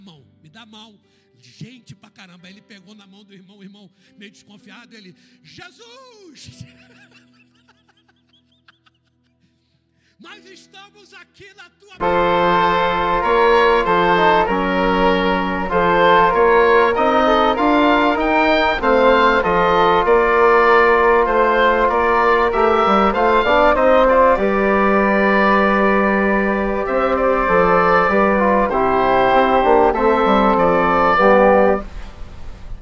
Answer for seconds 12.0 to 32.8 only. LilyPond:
<<
  \new Staff \with { instrumentName = "oboe" } { \time 4/4 \tempo 4 = 97 c''2 cis''4 c''4 | ais'2 c''4 cis''4 | dis''4 f''4 g''4 f''4 | dis''4 d''2 c''4 |
d''4 e''4 f''4 dis''8 d''8~ | d''1 | e''8 d''2~ d''8 c''4~ | c''4 e''4 d''2 | }
  \new Staff \with { instrumentName = "flute" } { \time 4/4 a'2 ais'4 a'4 | ais'2 a'4 ais'4~ | ais'8 a'8 ais'2 c''4 | a'4 ais'2 c''4 |
ais'2 c''8 d''8 c''4 | b'1 | c''2 b'4 g'4~ | g'4 a'2 g'4 | }
  \new Staff \with { instrumentName = "trombone" } { \time 4/4 f'2.~ f'8 dis'8 | cis'2 f'2 | dis'4 f'4 dis'4 c'4 | f'1~ |
f'4 g'4 f'8 d'8 dis'8 f'8 | g'1~ | g'4 a'4 g'8 f'8 e'4~ | e'8 d'8 c'2 b4 | }
  \new Staff \with { instrumentName = "bassoon" } { \time 4/4 f2 ais4 f4 | fis2 f4 ais4 | c'4 d'4 dis'4 a4 | f4 ais2 a4 |
ais4 a8 g8 a8 b8 c'4 | g1 | c'4 f4 g4 c4 | c'8 ais8 a8 g8 f4 g4 | }
>>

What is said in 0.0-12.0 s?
a mão, me dá a mão. Gente pra caramba. Aí ele pegou na mão do irmão, o irmão meio desconfiado, ele, Jesus! Nós estamos aqui na tua